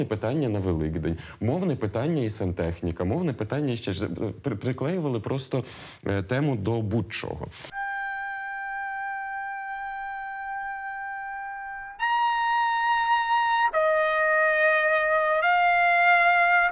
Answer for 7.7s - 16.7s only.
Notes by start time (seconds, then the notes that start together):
7.70 G5
11.99 A#5
13.73 D#5
15.41 F5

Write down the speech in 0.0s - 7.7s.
питання на Великдень, мовне питання і сантехніка, мовне питання ще ж приклеювали просто е, тему до будь-чого.